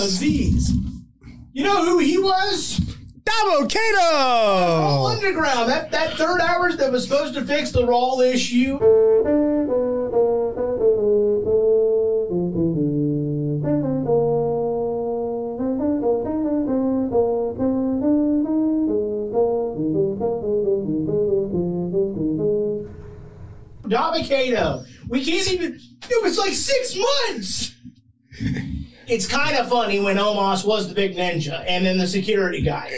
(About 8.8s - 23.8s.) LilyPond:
\new Staff \with { instrumentName = "tuba" } { \time 4/4 \tempo 4 = 137 a4 d'4 b4 ais4 | b8 a8 gis4 a2 | f8 e8 d2 d'8 c'8 | ais2.~ ais8 c'8 |
d'8 ais8 dis'8 d'8 c'4 ais4 | c'4 d'4 dis'4 gis4 | ais4 dis8 g8 ais8 gis8 g8 dis8 | gis8 g8 f4 g8 dis8 gis4 | }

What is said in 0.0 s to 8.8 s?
Aziz. You know who he was? Dabba-Kato! Underground. That that third hours that was supposed to fix the Raw issue.